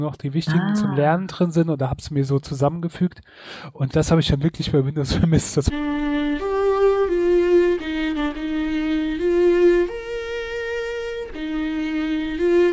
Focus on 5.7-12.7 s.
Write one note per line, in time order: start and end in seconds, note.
5.70 6.40 D4
6.40 7.08 G4
7.08 7.79 F4
7.80 8.15 D#4
8.15 8.32 D4
8.35 9.19 D#4
9.19 9.88 F4
9.88 11.29 A#4
11.34 12.38 D#4
12.38 12.72 F4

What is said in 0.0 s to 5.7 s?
noch die wichtigen Ah. zum Lernen drin sind oder habe es mir so zusammengefügt. Und das habe ich dann wirklich bei Windows vermisst. Das